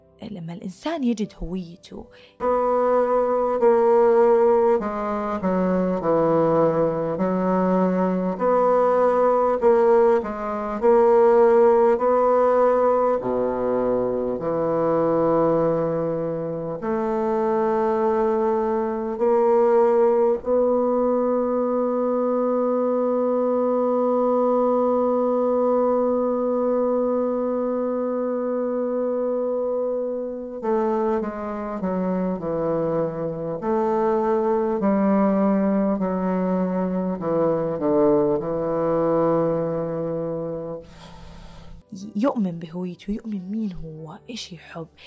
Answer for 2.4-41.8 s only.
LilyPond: \new Staff \with { instrumentName = "bassoon" } { \time 4/4 \tempo 4 = 50 b4 ais4 gis8 fis8 e4 | fis4 b4 ais8 gis8 ais4 | b4 b,4 e2 | a2 ais4 b4~ |
b1~ | b2.~ b8 a8 | gis8 fis8 e4 a4 g4 | fis4 e8 d8 e2 | }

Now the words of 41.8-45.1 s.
يؤمن بهويته يؤمن مين هو إيش يحب